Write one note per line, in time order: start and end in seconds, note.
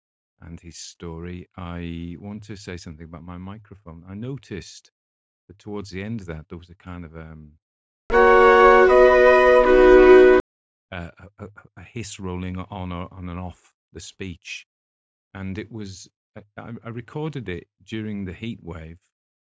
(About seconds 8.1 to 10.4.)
8.10 8.87 A#3
8.10 9.64 F#4
8.10 8.86 C#5
8.10 8.89 F#5
8.86 10.40 B3
8.86 9.63 B4
8.86 9.64 D#5
9.64 10.40 D#4
9.64 10.40 F#4
9.64 10.40 B4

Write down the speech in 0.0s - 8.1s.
and his story, I want to say something about my microphone. I noticed that towards the end of that, there was a kind of um,